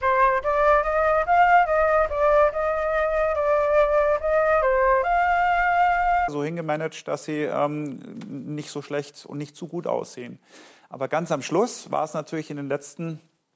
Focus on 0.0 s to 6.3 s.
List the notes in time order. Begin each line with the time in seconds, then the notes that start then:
0.01 C5
0.43 D5
0.83 D#5
1.26 F5
1.66 D#5
2.09 D5
2.52 D#5
3.35 D5
4.20 D#5
4.62 C5
5.03 F5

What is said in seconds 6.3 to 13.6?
so hingemanagt, dass sie ähm, nicht so schlecht und nicht zu gut aussehen. Aber ganz am Schluss war es natürlich in den letzten